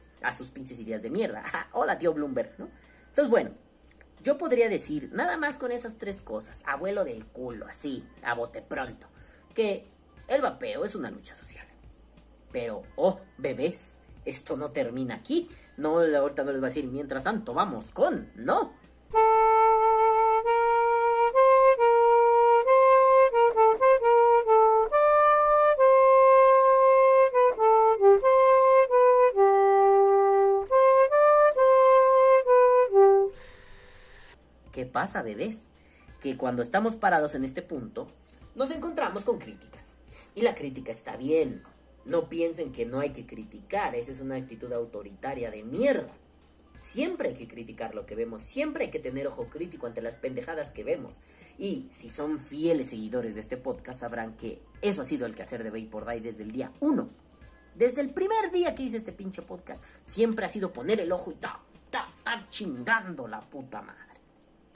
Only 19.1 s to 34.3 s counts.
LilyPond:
\new Staff \with { instrumentName = "saxophone" } { \time 4/4 \tempo 4 = 135 a'2. ais'4~ | ais'4 c''4 ais'2 | c''4. ais'8 a'8 c''8 ais'4 | a'4 d''2 c''4~ |
c''2~ c''8 b'8 a'4 | g'8 c''4. b'4 g'4~ | g'2 c''4 d''4 | c''2 b'4 g'4 | }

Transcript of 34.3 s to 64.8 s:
¿Qué pasa, bebés? Que cuando estamos parados en este punto, nos encontramos con críticas. Y la crítica está bien. No piensen que no hay que criticar. Esa es una actitud autoritaria de mierda. Siempre hay que criticar lo que vemos, siempre hay que tener ojo crítico ante las pendejadas que vemos. Y si son fieles seguidores de este podcast, sabrán que eso ha sido el quehacer de Bay por Day desde el día 1 desde el primer día que hice este pinche podcast, siempre ha sido poner el ojo y ta, ta, ta, chingando la puta madre.